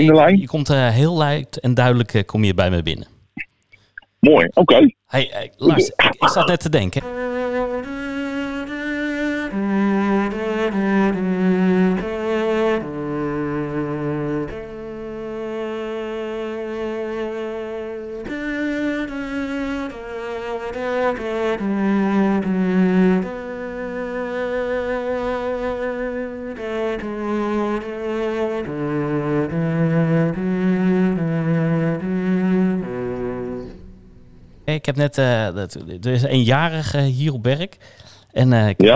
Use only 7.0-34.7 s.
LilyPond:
\new Staff \with { instrumentName = "cello" } { \time 4/4 \tempo 4 = 72 b4 cis'4 d'4 g4 | a8 g8 fis4 a4 d4~ | d4 a2.~ | a4. d'4 cis'4 ais8~ |
ais8 b8 a8 g4 fis4 b8~ | b2.~ b8 a8 | gis4 a4 d4 e4 | fis4 e4 fis4 b,4 | }